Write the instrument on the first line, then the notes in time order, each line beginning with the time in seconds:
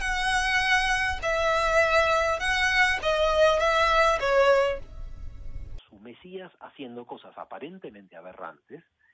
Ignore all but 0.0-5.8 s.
violin
0.00 F#5
1.22 E5
2.39 F#5
3.02 D#5
3.59 E5
4.20 C#5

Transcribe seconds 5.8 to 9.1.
su Mesías haciendo cosas aparentemente aberrantes